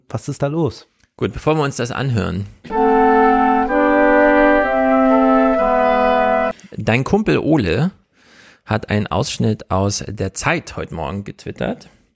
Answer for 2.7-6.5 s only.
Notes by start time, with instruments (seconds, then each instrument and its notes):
2.70 bassoon A3, clarinet C4, oboe A4, flute F#5
3.66 bassoon B3, clarinet D4, oboe G4, flute D5
4.61 bassoon C4, clarinet C4, flute E5
5.09 oboe A4
5.56 bassoon G#3, clarinet B3, oboe B4